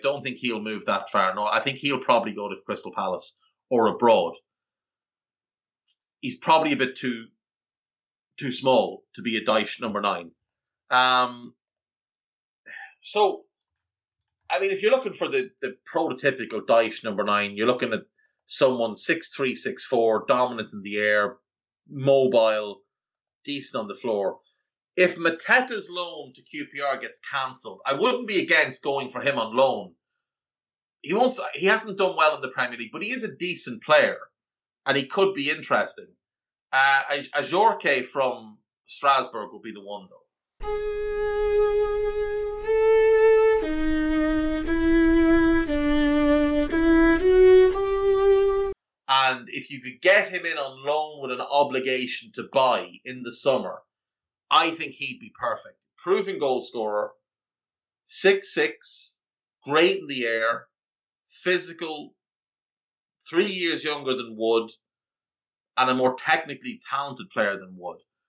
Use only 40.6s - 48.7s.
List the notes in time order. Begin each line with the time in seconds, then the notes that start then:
40.62 G#4
42.64 A4
43.62 D#4
44.67 E4
45.67 D4
46.71 E4
47.20 F#4
47.73 G4